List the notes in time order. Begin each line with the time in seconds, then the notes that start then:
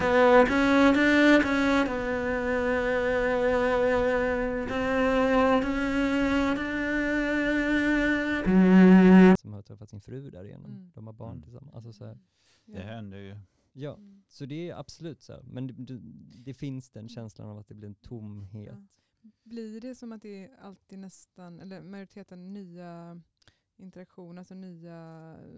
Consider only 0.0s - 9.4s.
0.00 B3
0.48 C#4
0.95 D4
1.43 C#4
1.86 B3
4.69 C4
5.62 C#4
6.56 D4
8.45 F#3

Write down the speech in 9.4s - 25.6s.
som har träffat sin fru därigenom. Mm. De har barn Mm. tillsammans. Alltså så här. Det händer ju. Ja, Mm. så det är absolut så här. Men det, det, det finns den känslan av att det blir en tomhet. Ja. Blir det som att det är alltid nästan, eller majoriteten nya interaktioner, alltså nya